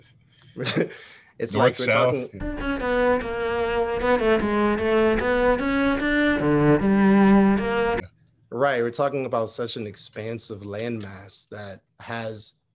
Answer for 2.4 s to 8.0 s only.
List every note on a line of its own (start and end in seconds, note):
2.40 2.56 D4
2.60 2.80 C#4
2.80 3.20 B3
3.21 4.01 A#3
4.01 4.19 B3
4.19 4.39 A3
4.41 4.78 G#3
4.78 5.18 A3
5.19 5.59 B3
5.59 5.99 C#4
5.99 6.39 D4
6.40 6.80 D3
6.80 7.58 G3
7.58 7.98 A#3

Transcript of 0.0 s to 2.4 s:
it's North, like we're South, talking.